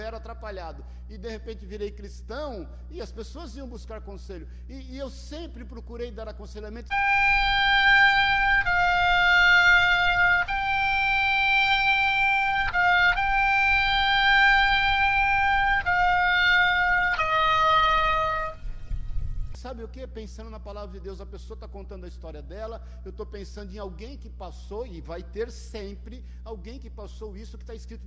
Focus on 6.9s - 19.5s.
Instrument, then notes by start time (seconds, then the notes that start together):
oboe
6.90 G5
8.65 F5
10.47 G5
12.72 F5
13.15 G5
15.85 F5
17.17 D#5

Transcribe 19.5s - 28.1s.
Sabe o que? Pensando na palavra de Deus, a pessoa está contando a história dela. Eu estou pensando em alguém que passou, e vai ter sempre alguém que passou isso que está escrito